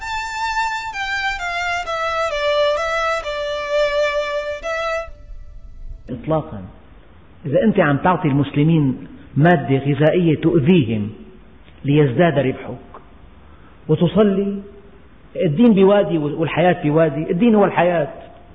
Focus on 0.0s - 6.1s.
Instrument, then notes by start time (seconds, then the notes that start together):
violin
0.00 A5
0.92 G5
1.38 F5
1.86 E5
2.30 D5
2.76 E5
3.23 D5
4.62 E5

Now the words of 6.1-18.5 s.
إطلاقا. إذا أنت عم تعطي المسلمين مادة غذائية تؤذيهم ليزداد ربحك. وتصلي الدين بوادي والحياة بوادي. الدين هو الحياة.